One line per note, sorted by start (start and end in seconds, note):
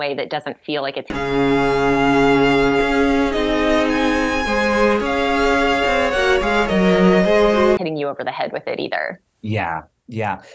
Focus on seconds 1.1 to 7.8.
1.10 2.78 C#3
1.10 3.30 C#4
1.10 4.45 G#4
1.10 3.31 F5
2.80 3.35 C#4
3.30 4.45 C4
3.30 4.41 D#4
3.30 3.87 D#5
3.89 5.00 G#5
4.45 5.00 G#3
4.45 6.14 G#4
4.45 5.00 C5
5.00 5.83 C#4
5.00 7.22 C#5
5.00 6.10 F5
5.86 6.13 C4
6.10 6.40 A#3
6.10 6.41 F#4
6.10 6.38 F#5
6.41 6.69 G#3
6.41 6.68 G#4
6.41 6.67 F5
6.67 7.25 F#3
6.67 7.23 A#4
6.67 7.77 D#5
7.22 7.77 G#3
7.22 7.52 G#4
7.22 7.77 C5
7.53 7.77 F#4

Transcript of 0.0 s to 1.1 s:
way that doesn't feel like it's